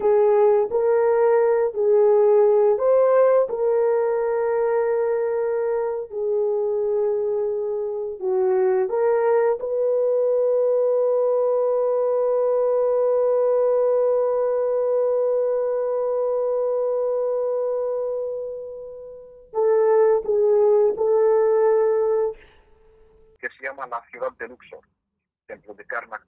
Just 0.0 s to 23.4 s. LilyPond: \new Staff \with { instrumentName = "horn" } { \time 4/4 \tempo 4 = 86 gis'4 ais'4. gis'4. | c''4 ais'2.~ | ais'8. gis'2. fis'16~ | fis'8. ais'4 b'2~ b'16~ |
b'1~ | b'1~ | b'1 | a'4 gis'4 a'2 | }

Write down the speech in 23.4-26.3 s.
que se llama la ciudad de Luxor. Templo de Karnak,